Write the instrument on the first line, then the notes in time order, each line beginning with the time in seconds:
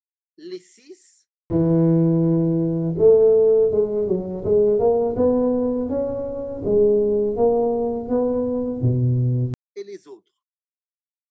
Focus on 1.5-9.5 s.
tuba
1.50 E3
2.98 A3
3.71 G#3
4.07 F#3
4.44 G#3
4.79 A#3
5.16 B3
5.89 C#4
6.64 G#3
7.36 A#3
8.08 B3
8.81 B2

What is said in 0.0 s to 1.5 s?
les six